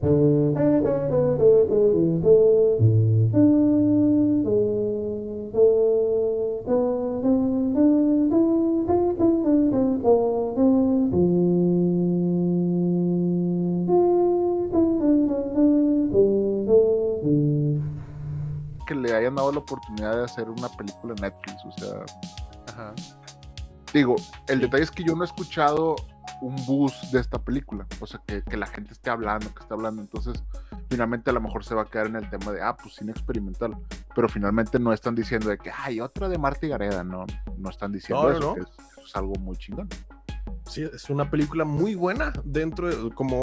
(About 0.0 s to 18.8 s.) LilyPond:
\new Staff \with { instrumentName = "tuba" } { \time 4/4 \tempo 4 = 108 d4 d'8 cis'8 b8 a8 gis8 e8 | a4 a,4 d'2 | gis2 a2 | b4 c'4 d'4 e'4 |
f'8 e'8 d'8 c'8 ais4 c'4 | f1~ | f4 f'4. e'8 d'8 cis'8 | d'4 g4 a4 d4 | }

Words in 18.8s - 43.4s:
que le hayan dado la oportunidad de hacer una película en Netflix. O sea, Ajá. Digo, el detalle es que yo no he escuchado un bus de esta película. O sea, que, que la gente esté hablando, que esté hablando. Entonces, finalmente a lo mejor se va a quedar en el tema de, ah, pues cine experimental. Pero finalmente no están diciendo de que, ay, otra de Marta y Gareda. No, no están diciendo No, no, eso. no. que es, es algo muy chingón. Sí, es una película muy buena. Dentro de, como